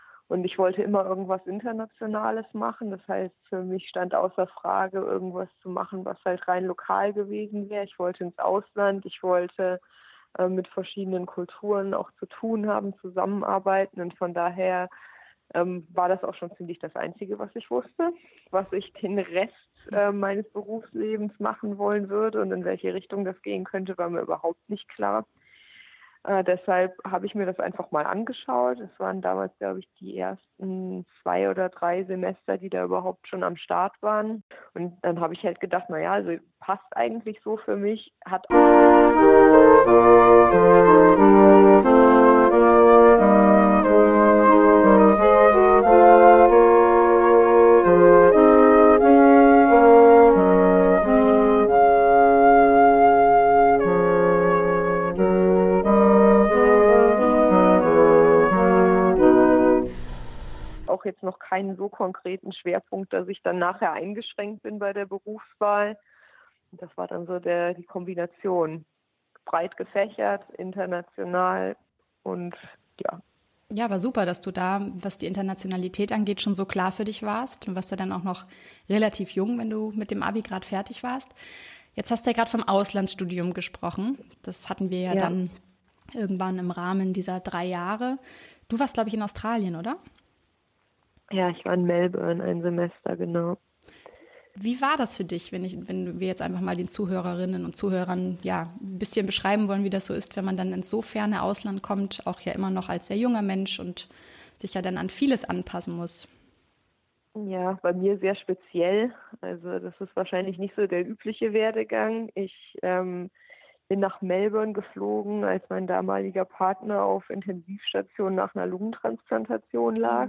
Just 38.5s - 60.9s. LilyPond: <<
  \new Staff \with { instrumentName = "flute" } { \time 4/4 \tempo 4 = 90 ais'4. c''8 d''4 c''4 | ais'4 c''4 d''4 dis''4 | c''4.~ c''16 dis''4~ dis''16 f''4 | cis''2 c''8. dis''4 f''16~ |
f''4.~ f''16 dis''2 f''16~ | f''2. cis''4~ | cis''4 ais'4 dis''2~ | dis''4 cis''2 b'4 | }
  \new Staff \with { instrumentName = "horn" } { \time 4/4 f'4 g'8 a'8 ais'4 a'4 | g'4 f'2 dis'4~ | dis'4 gis'8 ais'8 c''8 ais'8 c''4 | ais'2 gis'2~ |
gis'8. ais'2 gis'4~ gis'16~ | gis'1~ | gis'4 fis'4 ais'4 gis'4 | dis'4 gis'4 fis'2 | }
  \new Staff \with { instrumentName = "saxophone" } { \time 4/4 d'4 dis'4 f'4. dis'8 | d'4 c'4 ais2 | gis4 dis'4 gis'8 fis'8 f'4~ | f'2~ f'8. dis'4 cis'16~ |
cis'2~ cis'8. c'4 cis'16~ | cis'1~ | cis'2. b8 ais8 | b2 ais4 dis'4 | }
  \new Staff \with { instrumentName = "bassoon" } { \time 4/4 ais4 dis4 ais,4 f4 | g4 a4 ais4 g4 | gis4. g8 gis4 a4 | ais2 f8. c'4 cis'16~ |
cis'8. ais4 fis4 gis4 cis16~ | cis2. f4~ | f4 fis4 g4 gis4~ | gis8 fis8 e4 fis4 b,4 | }
>>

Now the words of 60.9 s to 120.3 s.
auch jetzt noch keinen so konkreten Schwerpunkt, dass ich dann nachher eingeschränkt bin bei der Berufswahl. Das war dann so der, die Kombination. Breit gefächert, international und ja. Ja, war super, dass du da, was die Internationalität angeht, schon so klar für dich warst und warst ja dann auch noch relativ jung, wenn du mit dem Abi gerade fertig warst. Jetzt hast du ja gerade vom Auslandsstudium gesprochen. Das hatten wir ja, ja, dann irgendwann im Rahmen dieser drei Jahre. Du warst, glaube ich, in Australien, oder? Ja, ich war in Melbourne ein Semester, genau. Wie war das für dich, wenn ich, wenn wir jetzt einfach mal den Zuhörerinnen und Zuhörern ja ein bisschen beschreiben wollen, wie das so ist, wenn man dann ins so ferne Ausland kommt, auch ja immer noch als sehr junger Mensch und sich ja dann an vieles anpassen muss? Ja, bei mir sehr speziell. Also das ist wahrscheinlich nicht so der übliche Werdegang. Ich ähm, bin nach Melbourne geflogen, als mein damaliger Partner auf Intensivstation nach einer Lungentransplantation lag.